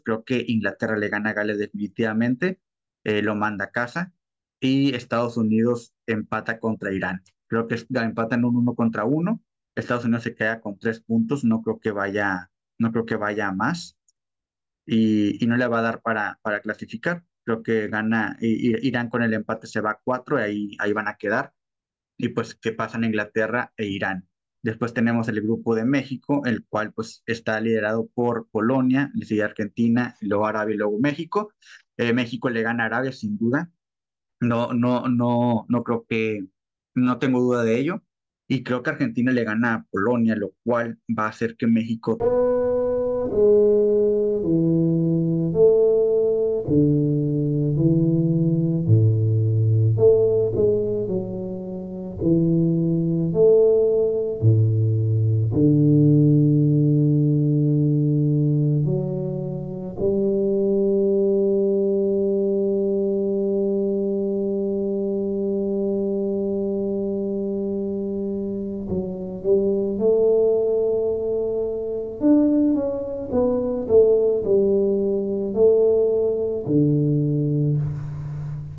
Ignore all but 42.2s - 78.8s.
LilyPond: \new Staff \with { instrumentName = "tuba" } { \time 4/4 \tempo 4 = 54 b4 gis4 e4 a4 | d4 e4 a,4 a8 gis8 | fis4 e4 a4 a,4 | d2. fis4 |
g1~ | g1 | fis8 g8 a2 d'8 cis'8 | b8 a8 g4 a4 d4 | }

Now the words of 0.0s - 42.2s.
Creo que Inglaterra le gana a Gales definitivamente, eh, lo manda a casa. Y Estados Unidos empata contra Irán. Creo que empatan un uno contra uno. Estados Unidos se queda con tres puntos. No creo que vaya, no creo que vaya a más. Y, y no le va a dar para, para clasificar. Creo que gana I- Irán con el empate se va a cuatro y ahí, ahí van a quedar y pues que pasan Inglaterra e Irán. Después tenemos el grupo de México, el cual pues está liderado por Polonia, le sigue Argentina, y luego Arabia y luego México. Eh, México le gana a Arabia sin duda. No, no, no, no creo que, no tengo duda de ello. Y creo que Argentina le gana a Polonia, lo cual va a hacer que México